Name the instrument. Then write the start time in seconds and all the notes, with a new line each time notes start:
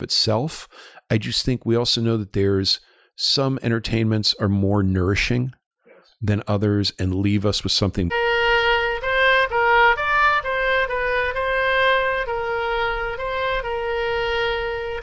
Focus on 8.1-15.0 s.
oboe
8.10 A#4
9.01 C5
9.50 A#4
9.96 D5
10.43 C5
10.88 B4
11.34 C5
12.26 A#4
13.18 C5
13.63 A#4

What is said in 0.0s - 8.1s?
itself. I just think we also know that there's some entertainments are more nourishing than others and leave us with something